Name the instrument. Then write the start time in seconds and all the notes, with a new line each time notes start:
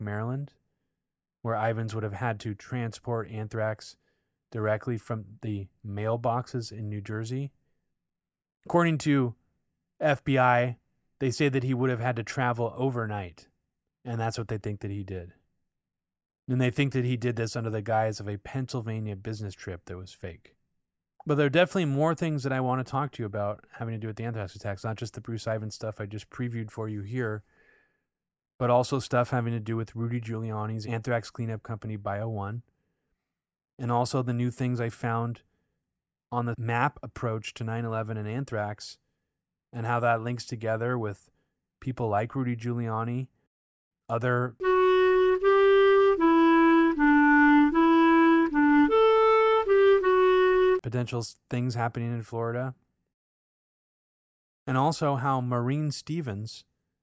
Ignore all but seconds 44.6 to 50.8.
clarinet
44.60 F#4
45.40 G4
46.17 E4
46.95 D4
47.71 E4
48.50 D4
48.88 A4
49.66 G4
50.00 F#4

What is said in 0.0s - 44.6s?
Maryland, where Ivins would have had to transport anthrax directly from the mailboxes in New Jersey. According to FBI, they say that he would have had to travel overnight, and that's what they think that he did. And they think that he did this under the guise of a Pennsylvania business trip that was fake. But there are definitely more things that I want to talk to you about having to do with the anthrax attacks, not just the Bruce Ivins stuff I just previewed for you here, but also stuff having to do with Rudy Giuliani's anthrax cleanup company, BioOne, and also the new things I found on the map approach to 9 11 and anthrax, and how that links together with people like Rudy Giuliani other